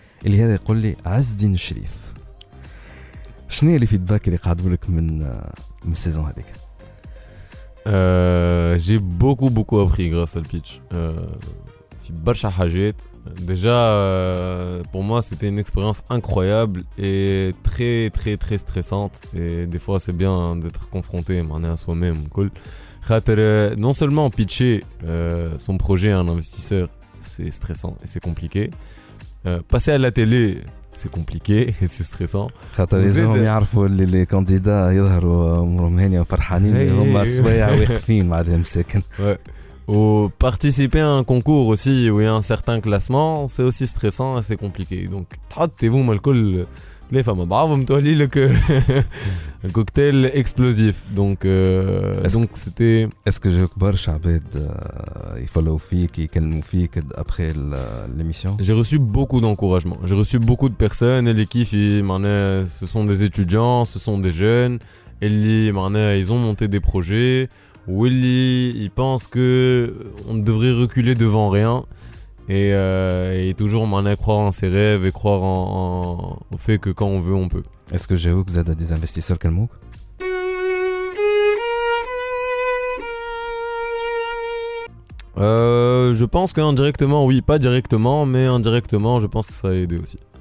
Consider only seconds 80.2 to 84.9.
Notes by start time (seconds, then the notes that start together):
80.20 F#4
81.16 G#4
81.57 A#4
82.05 B4
83.00 A#4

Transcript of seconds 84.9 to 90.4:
Euh, je pense qu'indirectement, oui, pas directement, mais indirectement, je pense que ça a aidé aussi.